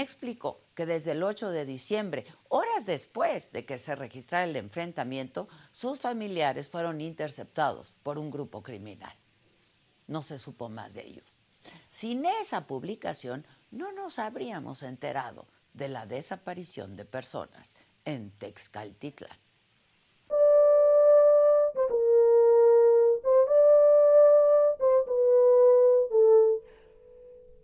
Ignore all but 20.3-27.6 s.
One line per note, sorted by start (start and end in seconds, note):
20.30 21.75 D5
21.75 21.88 C5
21.90 23.21 A#4
23.23 23.47 C5
23.47 24.78 D5
24.79 25.06 C5
25.07 26.10 B4
26.10 26.63 A4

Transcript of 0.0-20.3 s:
explicó que desde el 8 de diciembre, horas después de que se registrara el enfrentamiento, sus familiares fueron interceptados por un grupo criminal. No se supo más de ellos. Sin esa publicación, no nos habríamos enterado de la desaparición de personas en Texcaltitlán.